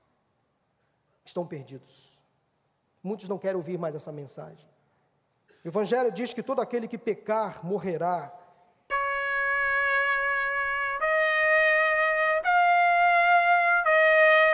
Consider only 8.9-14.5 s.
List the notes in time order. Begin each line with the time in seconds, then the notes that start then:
8.90 C#5
11.00 D#5
12.44 F5
13.84 D#5